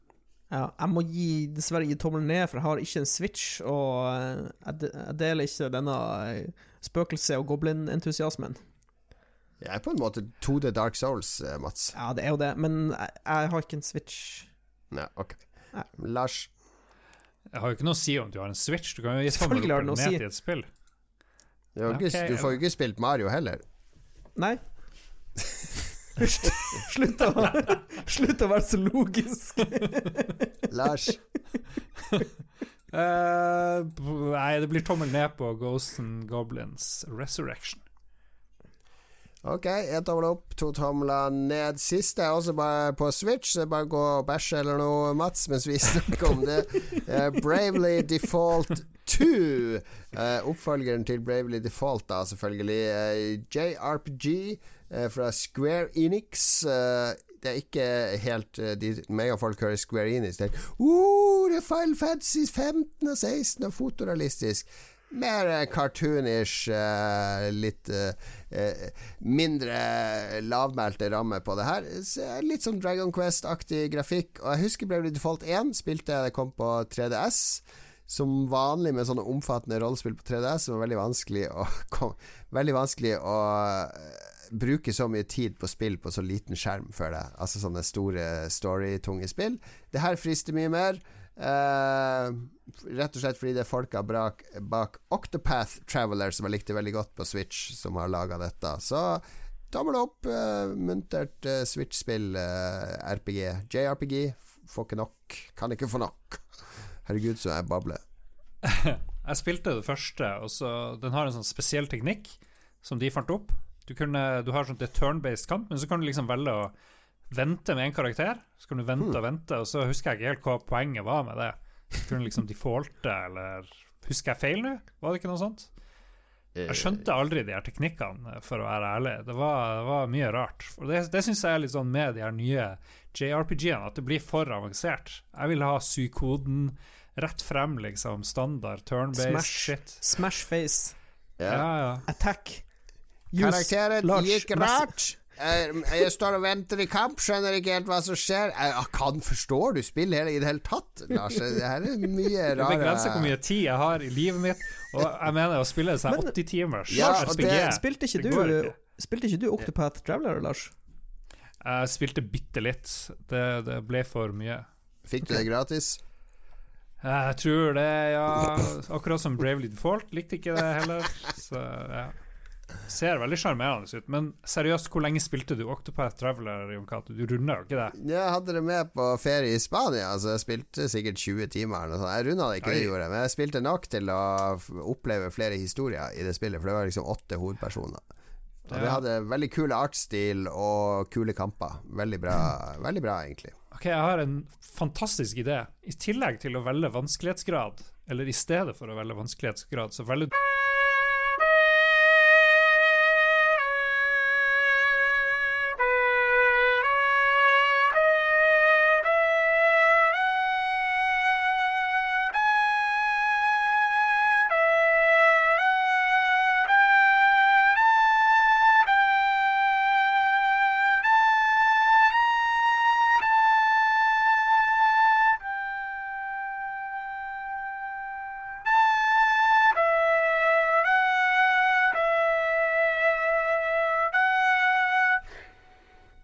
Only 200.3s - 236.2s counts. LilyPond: \new Staff \with { instrumentName = "trumpet" } { \time 4/4 \tempo 4 = 55 cis''4 dis''2 cis''4~ | cis''4 b'4 cis''4 dis''4 | e''4 fis''2 gis''4~ | gis''4 e''4 fis''4 g''4 |
a''4 g''2 a''4 | ais''4 a''2 g''4~ | g''2 a''4 e''4 | fis''4 e''2 fis''4 | }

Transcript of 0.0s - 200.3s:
Ja, jeg må gi, dessverre gi tommelen ned, for jeg har ikke en Switch, og eh, jeg, deler ikke denne eh, spøkelse- og goblin-entusiasmen. Jeg er på en måte 2D Dark Souls, eh, Mats. Ja, det er jo det, men jeg, jeg har ikke en Switch. Nei, ok. Nei. Lars. Jeg har jo ikke noe å si om du har en Switch. Du kan jo gi tommel Selvfølgelig har opp noe å ned si. til et spill. Du, Ja, ikke, du får jo ikke spilt Mario heller. Nei. Slutt å, slutt å være så logisk. Lars. Uh, nei, det blir tommel ned på Ghosts and Goblins Resurrection. Ok, én tommel opp, to tomler ned. Siste er også bare på Switch, så bare gå og bæsje eller noe, Mats, mens vi snakker om det. Eh, Bravely Default 2. eh, oppfølgeren til Bravely Default, da, selvfølgelig. Eh, JRPG fra Square Enix. Det er ikke helt de, Meg og folk hører Square Enix tenker uh, det er Final Fantasy 15 og 16 og fotorealistisk. Mer eh, cartoonish, eh, litt eh, mindre lavmælte rammer på det her. Litt sånn Dragon Quest-aktig grafikk. Og jeg husker Bravely Default 1 spilte jeg det kom på 3DS. Som vanlig med sånne omfattende rollespill på 3DS, som var veldig vanskelig å, kom, veldig vanskelig å bruke så mye tid på spill på så liten skjerm før det. Altså sånne store storytunge spill. Det her frister mye mer. Eh, rett og slett fordi det er folka bak, bak Octopath Traveler, som jeg likte veldig godt på Switch, som har laga dette. Så tommel opp. Uh, muntert uh, Switch-spill, RPG. JRPG. Får ikke nok. Kan ikke få nok. Herregud, så jeg babler. Jeg spilte det første, og så den har en sånn spesiell teknikk som de fant opp. Du, kunne, du har sånn turn-based kamp, men så kan du liksom velge å vente med en karakter. Så kan du vente og vente, og så husker jeg ikke helt hva poenget var med det. Så kunne liksom defaulte, eller Husker jeg feil nå? Var det ikke noe sånt? Jeg skjønte aldri de her teknikkene, for å være ærlig. Det var, det var mye rart. Og det, det syns jeg er litt sånn med de her nye JRPG-ene, at det blir for avansert. Jeg vil ha sykoden rett frem, liksom. Standard turn-based Smash. shit. Smash face. Ja, Ja. ja. Attack. Karakteren large, gikk rart. Jeg, jeg står og venter i kamp, skjønner ikke helt hva som skjer. Jeg, jeg kan forstår du spiller i det hele tatt, Lars. Det her er mye Det begrenser hvor mye tid jeg har i livet mitt. Og jeg mener å spille sånn 80 timers Ja, det- Spilte ikke du. Spilte ikke du Octopath Traveler, Lars? Jeg spilte bitte litt. Det, det ble for mye. Fikk du det gratis? Jeg tror det, ja. Akkurat som Bravely Default. Likte ikke det heller. Så ja. Ser veldig sjarmerende ut. Men seriøst, hvor lenge spilte du Octopath Traveler, Jon Cato? Du runda jo ikke det. Jeg hadde det med på ferie i Spania, så jeg spilte sikkert 20 timer. Jeg runda det ikke, det gjorde jeg, men jeg spilte nok til å oppleve flere historier i det spillet, for det var liksom åtte hovedpersoner. Og ja. vi hadde veldig kul artsstil og kule kamper. Veldig bra, veldig bra egentlig. Ok, jeg har en fantastisk idé. I tillegg til å velge vanskelighetsgrad, eller i stedet for å velge vanskelighetsgrad, så velger